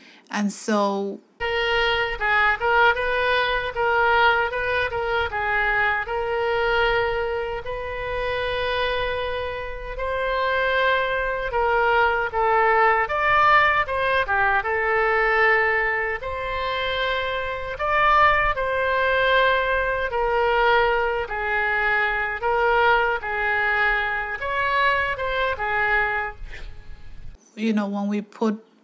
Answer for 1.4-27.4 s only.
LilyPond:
\new Staff \with { instrumentName = "oboe" } { \time 4/4 \tempo 4 = 77 ais'4 gis'8 ais'8 b'4 ais'4 | b'8 ais'8 gis'4 ais'2 | b'2. c''4~ | c''4 ais'4 a'4 d''4 |
c''8 g'8 a'2 c''4~ | c''4 d''4 c''2 | ais'4. gis'4. ais'4 | gis'4. cis''4 c''8 gis'4 | }